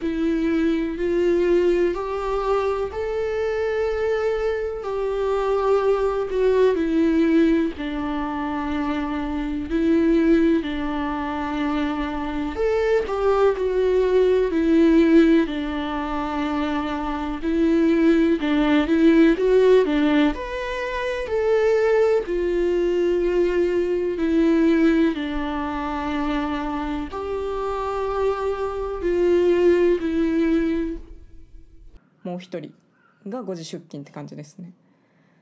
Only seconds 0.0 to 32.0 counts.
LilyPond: \new Staff \with { instrumentName = "viola" } { \time 4/4 \tempo 4 = 62 e'4 f'4 g'4 a'4~ | a'4 g'4. fis'8 e'4 | d'2 e'4 d'4~ | d'4 a'8 g'8 fis'4 e'4 |
d'2 e'4 d'8 e'8 | fis'8 d'8 b'4 a'4 f'4~ | f'4 e'4 d'2 | g'2 f'4 e'4 | }